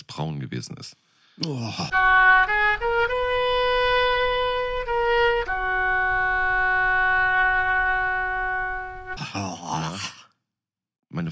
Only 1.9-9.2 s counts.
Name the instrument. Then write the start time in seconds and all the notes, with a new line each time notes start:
oboe
1.91 F#4
2.47 G#4
2.81 A#4
3.08 B4
4.86 A#4
5.46 F#4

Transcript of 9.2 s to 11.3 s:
Ja. Meine